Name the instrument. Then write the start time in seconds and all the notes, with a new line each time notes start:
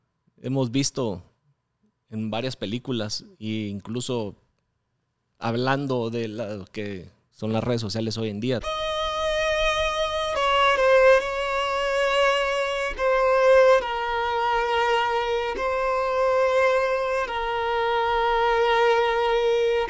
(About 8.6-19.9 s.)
violin
8.63 D#5
10.35 C#5
10.76 C5
11.20 C#5
12.97 C5
13.81 A#4
15.56 C5
17.27 A#4